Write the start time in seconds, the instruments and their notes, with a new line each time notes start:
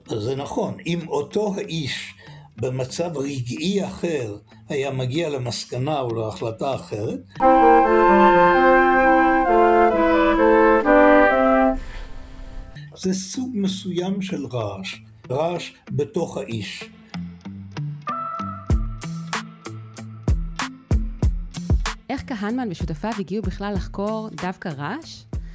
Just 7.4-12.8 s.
7.40 bassoon C4, clarinet E4, oboe C5, flute G5
7.60 bassoon A#3
7.82 bassoon A3, clarinet F4, flute A5
8.08 bassoon G3
8.32 bassoon F3
8.53 bassoon C4, flute G5
9.00 clarinet E4
9.44 bassoon A3, clarinet F4, flute F5
9.89 bassoon G#3, clarinet E4, oboe B4, flute E5
10.13 flute D5
10.37 bassoon A3, oboe A4, flute C5
10.81 bassoon B3, clarinet D4, oboe G4, flute D5
11.28 bassoon C4, clarinet C4, flute E5